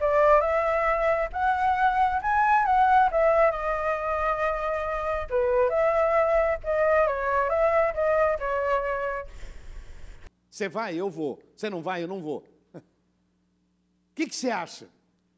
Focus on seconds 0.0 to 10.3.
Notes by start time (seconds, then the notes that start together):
0.00 D5
0.40 E5
1.32 F#5
2.21 G#5
2.65 F#5
3.11 E5
3.51 D#5
5.29 B4
5.69 E5
6.64 D#5
7.06 C#5
7.49 E5
7.94 D#5
8.39 C#5